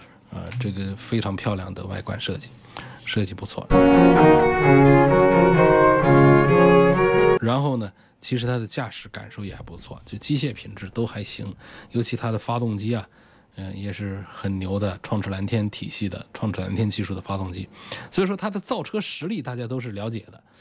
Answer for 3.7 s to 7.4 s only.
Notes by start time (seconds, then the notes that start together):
3.70 F#3 A#3 C#4 F#4
3.94 F3
4.16 D#3 D#4
4.42 F#4
4.61 C#3 C#4 G#4
4.85 F4
5.08 F#3 F#4 A#4
5.32 F3
5.54 D#3 D#4 C5
6.02 C#3 G#3 F4 C#5
6.47 F3 C#4 G#4
6.93 F#3 F#4 A#4
7.16 G#3